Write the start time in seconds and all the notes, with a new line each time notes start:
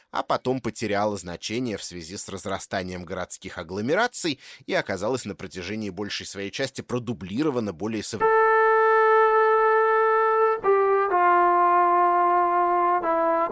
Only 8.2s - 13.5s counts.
8.20 A4
10.64 G4
11.10 F4
13.02 E4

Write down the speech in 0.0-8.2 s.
а потом потеряла значение в связи с разрастанием городских агломераций и оказалась на протяжении большей своей части продублирована более современными